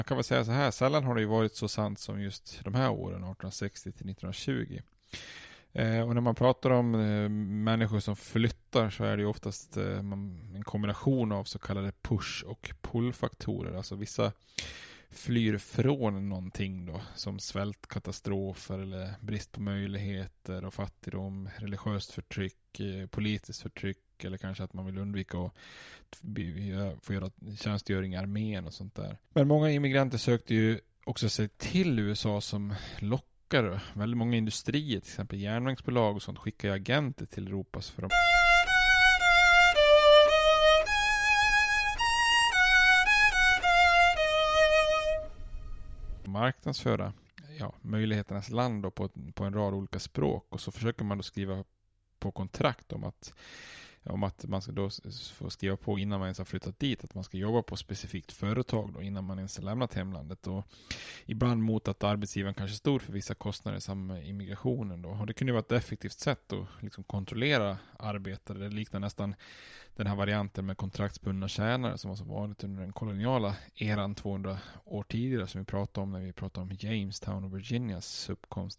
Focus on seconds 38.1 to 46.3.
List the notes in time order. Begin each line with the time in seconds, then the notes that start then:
38.10 F5
38.66 F#5
39.19 F5
39.75 D5
40.27 D#5
40.86 G#5
41.98 A#5
42.51 F#5
43.05 G#5
43.31 F#5
43.62 F5
44.16 D#5